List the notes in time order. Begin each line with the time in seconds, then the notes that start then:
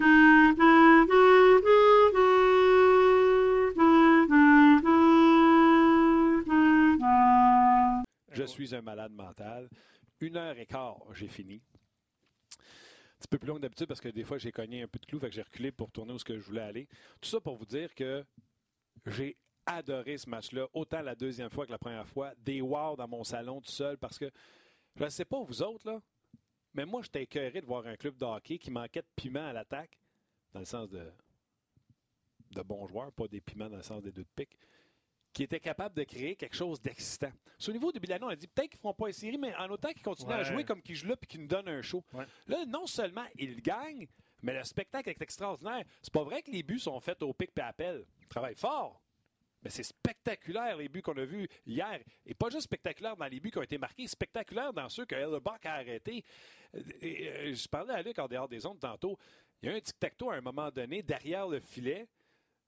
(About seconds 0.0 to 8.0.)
0.00 D#4
0.56 E4
1.06 F#4
1.62 G#4
2.11 F#4
3.75 E4
4.27 D4
4.81 E4
6.46 D#4
6.97 B3